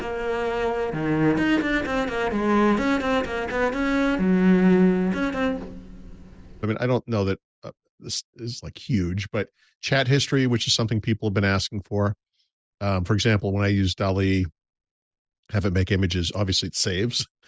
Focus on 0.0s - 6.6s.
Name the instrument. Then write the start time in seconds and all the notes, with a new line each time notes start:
cello
0.00 A#3
0.92 D#3
1.37 D#4
1.61 D4
1.85 C4
2.08 A#3
2.31 G#3
2.78 C#4
3.01 C4
3.24 A#3
3.50 B3
3.72 C#4
4.18 F#3
5.13 C#4
5.33 C4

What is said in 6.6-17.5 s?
I mean, I don't know that uh, this is like huge, but chat history, which is something people have been asking for. Um, for example, when I use DALL-E, have it make images, obviously it saves